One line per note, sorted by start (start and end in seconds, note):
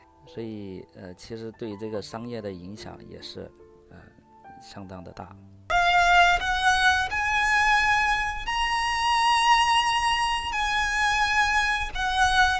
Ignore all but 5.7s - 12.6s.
5.70 6.39 F5
6.40 7.09 F#5
7.10 8.46 G#5
8.46 10.52 A#5
10.52 11.90 G#5
11.94 12.60 F#5